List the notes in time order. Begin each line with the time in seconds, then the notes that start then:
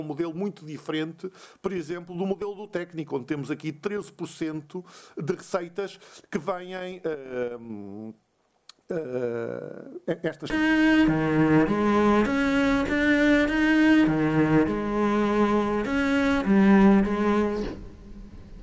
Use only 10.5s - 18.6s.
10.50 D#4
11.07 D#3
11.67 G#3
12.25 C#4
12.88 D4
13.48 D#4
14.07 D#3
14.66 G#3
15.85 C#4
16.45 G3
17.03 G#3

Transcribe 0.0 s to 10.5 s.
modelo muito diferente, por exemplo, do modelo do técnico, onde temos aqui 13% de receitas que vêm. Uh, Uh, estas